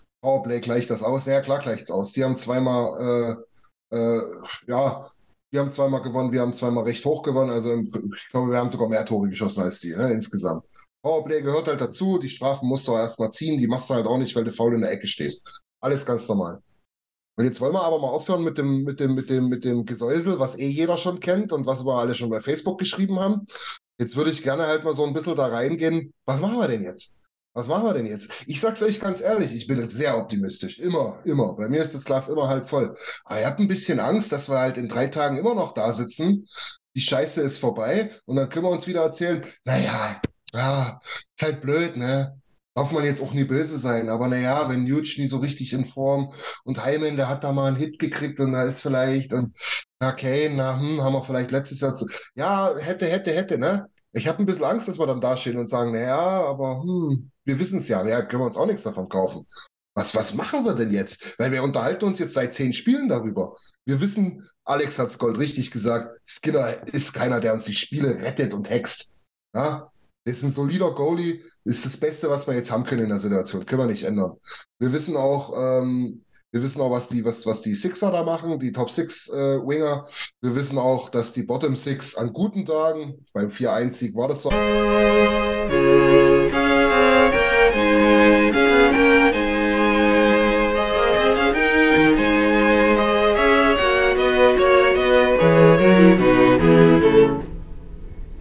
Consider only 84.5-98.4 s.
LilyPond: <<
  \new Staff \with { instrumentName = "violin" } { \time 4/4 \tempo 4 = 149 dis''2. cis''4~ | cis''4 f''2 g''4 | gis''2 f''4 g''4 | gis''2.~ gis''8 dis''8~ |
dis''4 f''8 g''4. gis''4~ | gis''4 dis''4 e''4 fis''4 | dis''4 cis''4 dis''4 cis''4~ | cis''4 b'4 gis'4 a'4 | }
  \new Staff \with { instrumentName = "violin" } { \time 4/4 c''2. gis'4~ | gis'4 cis''2. | c''2 gis'4 ais'4 | c''1~ |
c''4. ais'4. c''4~ | c''2 cis''2 | b'4 cis''4 b'2 | ais'4 fis'4 e'2 | }
  \new Staff \with { instrumentName = "viola" } { \time 4/4 gis'2. f'4~ | f'4 gis'2 ais'4 | dis'2 cis'2 | dis'2.~ dis'8 gis'8~ |
gis'4. dis'2~ dis'8~ | dis'4 gis'2 fis'4~ | fis'2. gis'4 | fis'8 e'8 dis'4 b4 a4 | }
  \new Staff \with { instrumentName = "cello" } { \time 4/4 gis2. cis4~ | cis4 cis'4 c'4 ais4 | gis2 cis'8 b8 ais4 | gis1 |
ais8 c'8 cis'8 dis'4 dis8 gis4~ | gis2 cis'4 ais4 | b4 ais4 b4 e4 | fis4 b,4 e4 cis4 | }
>>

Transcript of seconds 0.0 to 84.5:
Powerplay gleicht das aus. Ja, klar gleicht es aus. Die haben zweimal, äh, äh, ja, die haben zweimal gewonnen, wir haben zweimal recht hoch gewonnen. Also ich glaube, wir haben sogar mehr Tore geschossen als die, ne, insgesamt. Powerplay gehört halt dazu. Die Strafen musst du auch erstmal ziehen. Die machst du halt auch nicht, weil du faul in der Ecke stehst. Alles ganz normal. Und jetzt wollen wir aber mal aufhören mit dem, mit dem, mit dem, mit dem Gesäusel, was eh jeder schon kennt und was wir alle schon bei Facebook geschrieben haben. Jetzt würde ich gerne halt mal so ein bisschen da reingehen. Was machen wir denn jetzt? Was machen wir denn jetzt? Ich sag's euch ganz ehrlich, ich bin sehr optimistisch. Immer, immer. Bei mir ist das Glas immer halb voll. Aber ich habe ein bisschen Angst, dass wir halt in drei Tagen immer noch da sitzen. Die Scheiße ist vorbei und dann können wir uns wieder erzählen, naja, ja, ist halt blöd, ne? Darf man jetzt auch nie böse sein, aber naja, wenn Nuge nie so richtig in Form und Hyman, der hat da mal einen Hit gekriegt und da ist vielleicht und na Kane, na hm, haben wir vielleicht letztes Jahr zu, ja, hätte, hätte, hätte, ne? Ich habe ein bisschen Angst, dass wir dann dastehen und sagen, naja, aber hm, wir wissen es ja, wir können uns auch nichts davon kaufen. Was, was machen wir denn jetzt? Weil wir unterhalten uns jetzt seit zehn Spielen darüber. Wir wissen, Alex hat's Gold richtig gesagt, Skinner ist keiner, der uns die Spiele rettet und hext. Ja? Ist ein solider Goalie, ist das Beste, was wir jetzt haben können in der Situation. Können wir nicht ändern. Wir wissen auch, ähm, wir wissen auch, was die, was, was die Sixer da machen, die Top Six äh, Winger. Wir wissen auch, dass die Bottom Six an guten Tagen, beim 4-1-Sieg war das so